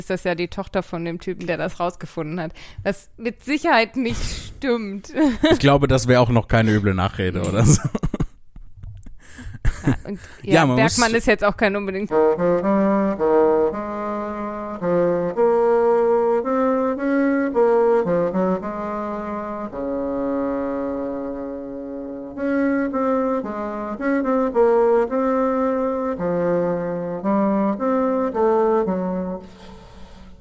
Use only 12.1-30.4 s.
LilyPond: \new Staff \with { instrumentName = "bassoon" } { \time 4/4 \tempo 4 = 111 dis8 f8 g4 dis4 gis4~ | gis4 f4 ais2 | c'4 cis'4 ais4 f8 fis8 | gis2 cis2~ |
cis2. cis'4 | c'4 gis4 cis'8 c'8 ais4 | c'2 f2 | g4 c'4 a4 fis4 | }